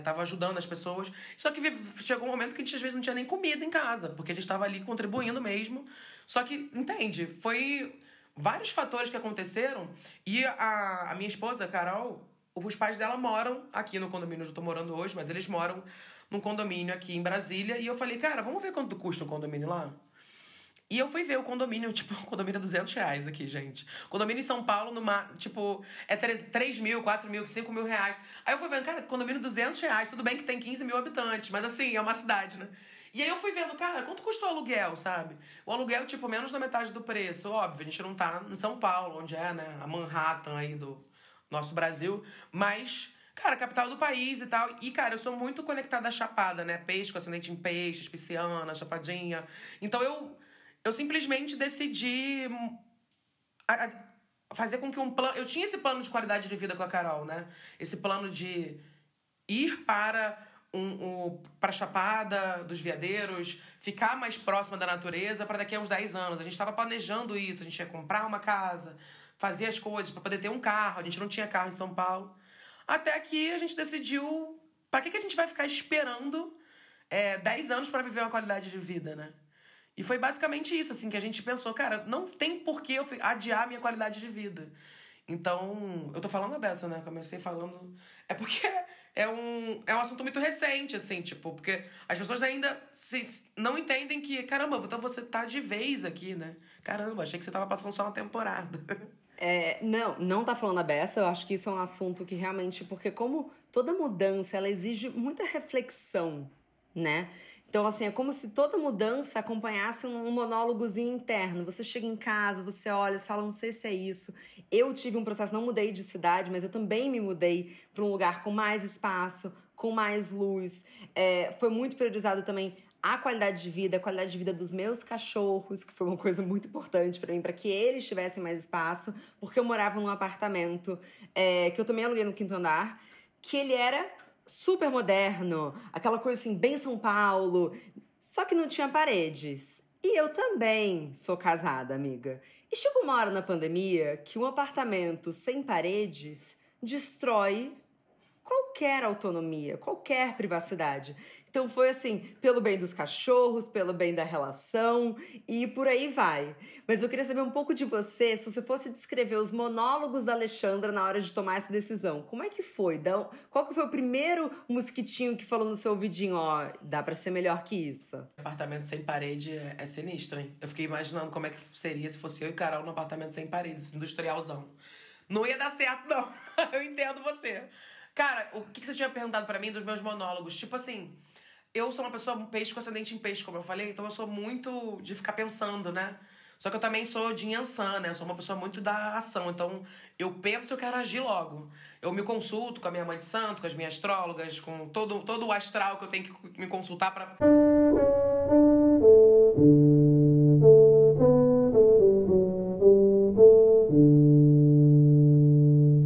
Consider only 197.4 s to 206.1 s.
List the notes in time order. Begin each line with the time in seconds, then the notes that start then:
197.40 D4
197.95 C#4
198.48 D4
199.00 A3
199.57 D3
200.61 A3
201.18 B3
201.73 A3
201.99 G3
202.27 F#3
202.80 G3
203.36 A3
203.89 D3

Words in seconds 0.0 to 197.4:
Tava ajudando as pessoas. Só que chegou um momento que a gente às vezes não tinha nem comida em casa, porque a gente tava ali contribuindo mesmo. Só que, entende? Foi vários fatores que aconteceram. E a, a minha esposa, Carol, os pais dela moram aqui no condomínio onde eu tô morando hoje, mas eles moram num condomínio aqui em Brasília. E eu falei, cara, vamos ver quanto custa um condomínio lá? E eu fui ver o condomínio, tipo, o condomínio é 200 reais aqui, gente. Condomínio em São Paulo, numa, tipo, é 3, 3 mil, 4 mil, 5 mil reais. Aí eu fui vendo, cara, condomínio 200 reais, tudo bem que tem 15 mil habitantes, mas assim, é uma cidade, né? E aí eu fui vendo, cara, quanto custou o aluguel, sabe? O aluguel, tipo, menos da metade do preço. Óbvio, a gente não tá em São Paulo, onde é, né, a Manhattan aí do nosso Brasil, mas Cara, capital do país e tal. E, cara, eu sou muito conectada à chapada, né? Peixe com ascendente em peixes, pisciana, chapadinha. Então eu eu simplesmente decidi hum, fazer com que um plano. Eu tinha esse plano de qualidade de vida com a Carol, né? Esse plano de ir para um, um para Chapada dos Veadeiros, ficar mais próxima da natureza para daqui a uns 10 anos. A gente estava planejando isso, a gente ia comprar uma casa, fazer as coisas para poder ter um carro. A gente não tinha carro em São Paulo. Até que a gente decidiu, para que, que a gente vai ficar esperando é, 10 anos para viver uma qualidade de vida, né? E foi basicamente isso, assim, que a gente pensou, cara, não tem por que eu adiar minha qualidade de vida. Então, eu tô falando dessa, né? Comecei falando. É porque é um, é um assunto muito recente, assim, tipo, porque as pessoas ainda se, não entendem que, caramba, então você tá de vez aqui, né? Caramba, achei que você tava passando só uma temporada. É, não, não tá falando a beça, eu acho que isso é um assunto que realmente, porque como toda mudança, ela exige muita reflexão, né? Então, assim, é como se toda mudança acompanhasse um monólogozinho interno. Você chega em casa, você olha, você fala, não sei se é isso. Eu tive um processo, não mudei de cidade, mas eu também me mudei para um lugar com mais espaço, com mais luz. É, foi muito priorizado também a qualidade de vida, a qualidade de vida dos meus cachorros, que foi uma coisa muito importante para mim, para que eles tivessem mais espaço, porque eu morava num apartamento é, que eu também aluguei no quinto andar, que ele era super moderno, aquela coisa assim, bem São Paulo, só que não tinha paredes. E eu também sou casada, amiga. E chegou uma hora na pandemia que um apartamento sem paredes destrói qualquer autonomia, qualquer privacidade. Então foi assim, pelo bem dos cachorros, pelo bem da relação e por aí vai. Mas eu queria saber um pouco de você, se você fosse descrever os monólogos da Alexandra na hora de tomar essa decisão. Como é que foi? Qual que foi o primeiro mosquitinho que falou no seu ouvidinho, ó, oh, dá para ser melhor que isso? Apartamento sem parede é, é sinistro, hein? Eu fiquei imaginando como é que seria se fosse eu e Carol no apartamento sem paredes, industrialzão. Não ia dar certo, não. eu entendo você. Cara, o que você tinha perguntado para mim dos meus monólogos? Tipo assim, eu sou uma pessoa peixe com ascendente em peixe, como eu falei, então eu sou muito de ficar pensando, né? Só que eu também sou de Yansan, né? Eu sou uma pessoa muito da ação. Então, eu penso eu quero agir logo. Eu me consulto com a minha mãe de santo, com as minhas astrólogas, com todo, todo o astral que eu tenho que me consultar